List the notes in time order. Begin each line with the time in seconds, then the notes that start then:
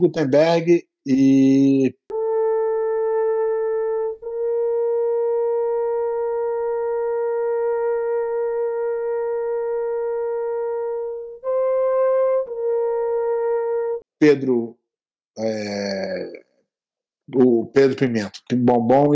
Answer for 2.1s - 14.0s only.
2.10 A4
4.22 A#4
11.42 C5
12.47 A#4